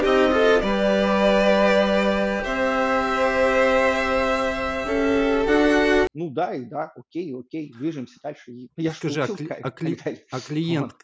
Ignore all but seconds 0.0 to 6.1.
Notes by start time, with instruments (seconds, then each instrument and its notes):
0.00 bassoon C4, cello D#4, violin G4 D#5
0.31 cello F4, violin A4
0.61 bassoon G3, cello G4, violin B4 D5
2.43 bassoon C4, violin C5 E5
4.84 bassoon C#4, violin A4
5.46 bassoon D4, cello F#4, violin F#5